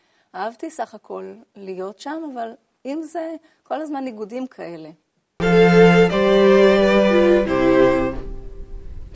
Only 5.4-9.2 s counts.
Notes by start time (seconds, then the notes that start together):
5.40 F3 A4 F5
6.09 G3 G4 C5 D5
6.79 B4
7.10 F4
7.44 C3 E4 G4 C5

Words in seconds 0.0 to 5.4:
ואהבתי סך הכל להיות שם, אבל עם זה, כל הזמן ניגודים כאלה.